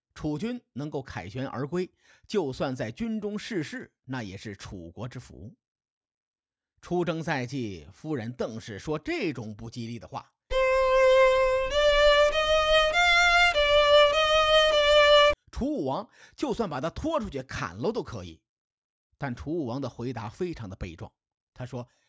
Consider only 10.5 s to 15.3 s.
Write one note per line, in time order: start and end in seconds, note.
10.51 11.70 C5
11.70 12.31 D5
12.32 12.92 D#5
12.92 13.53 F5
13.54 14.12 D5
14.12 14.72 D#5
14.72 15.32 D5